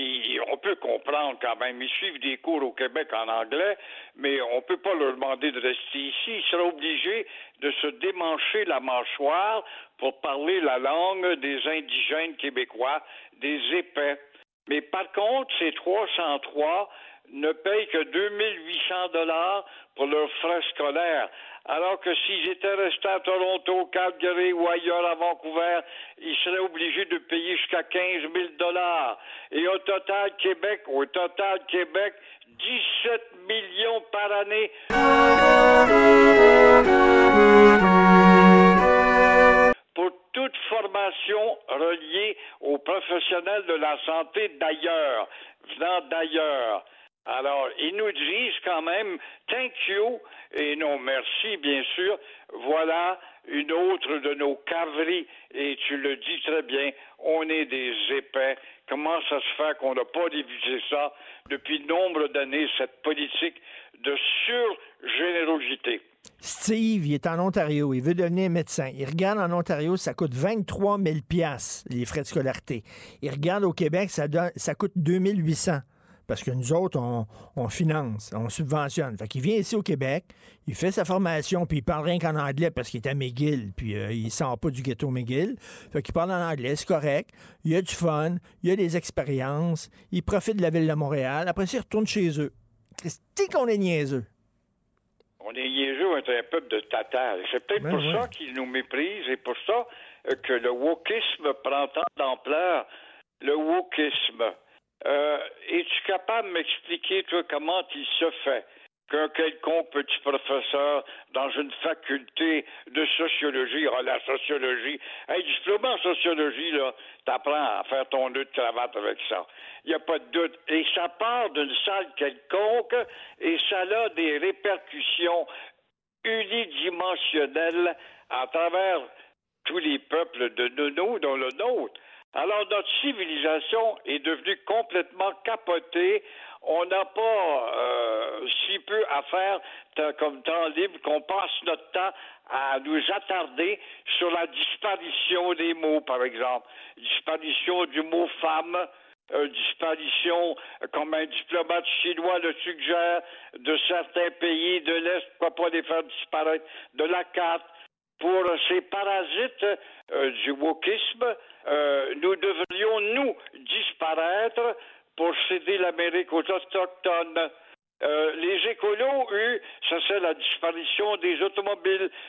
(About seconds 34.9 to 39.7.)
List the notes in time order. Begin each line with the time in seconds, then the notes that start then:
34.90 A#3 C#4 C#5 F#5
35.39 B3 D#4
35.85 C#4 E4 G#4 E5
36.36 B3 D#4
36.85 A#3 C#4 F#4 F#5
37.32 G#3 G#4
37.79 F#3 F#4 A#4 C#5
38.77 B3 B4 D5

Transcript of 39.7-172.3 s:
pour toute formation reliée aux professionnels de la santé d'ailleurs, venant d'ailleurs. Alors, ils nous disent quand même thank you et non merci, bien sûr. Voilà une autre de nos caveries et tu le dis très bien, on est des épais. Comment ça se fait qu'on n'a pas divisé ça depuis nombre d'années, cette politique de surgénérosité? Steve, il est en Ontario, il veut devenir médecin. Il regarde en Ontario, ça coûte 23 000 les frais de scolarité. Il regarde au Québec, ça, ça coûte 2800 parce que nous autres, on, finance, on subventionne. Fait qu'il vient ici au Québec, il fait sa formation, puis il parle rien qu'en anglais parce qu'il est à McGill, puis euh, il sort pas du ghetto McGill. Fait qu'il parle en anglais, c'est correct. Il y a du fun, il y a des expériences, il profite de la ville de Montréal. Après ça, il retourne chez eux. Christy qu'on est niaiseux. On est niaiseux, on est un peuple de tatas. C'est peut-être ben pour ça qu'ils nous méprisent et pour ça euh, que le wokisme prend tant d'ampleur. Le wokisme. Euh, Es-tu capable de m'expliquer, toi, comment il se fait qu'un quelconque petit professeur dans une faculté de sociologie, ah, la sociologie, un diplôme en sociologie, là, t'apprends à faire ton nœud de cravate avec ça? Il n'y a pas de doute. Et ça part d'une salle quelconque et ça a des répercussions unidimensionnelles à travers tous les peuples de nous, dont le nôtre. Alors notre civilisation est devenue complètement capotée. On n'a pas euh, si peu à faire comme temps libre qu'on passe notre temps à nous attarder sur la disparition des mots, par exemple. Disparition du mot femme, euh, disparition, comme un diplomate chinois le suggère, de certains pays de l'Est, pourquoi pas les faire disparaître de la carte pour ces parasites euh, du wokisme, euh, nous devrions, nous, disparaître pour céder l'Amérique aux Autochtones. Euh, les écolos, eux, ça c'est la disparition des automobiles,